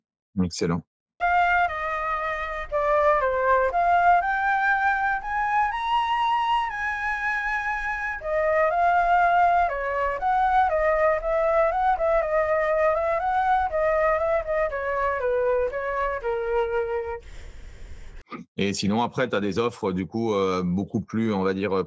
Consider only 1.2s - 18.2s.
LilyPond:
\new Staff \with { instrumentName = "flute" } { \time 4/4 \tempo 4 = 120 f''4 dis''2 d''4 | c''4 f''4 g''2 | gis''4 ais''2 gis''4~ | gis''2 dis''4 f''4~ |
f''4 cis''4 fis''4 dis''4 | e''4 fis''8 e''8 dis''4. e''8 | fis''4 dis''4 e''8 dis''8 cis''4 | b'4 cis''4 ais'2 | }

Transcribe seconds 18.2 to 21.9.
Et sinon après, tu as des offres du coup euh, beaucoup plus, on va dire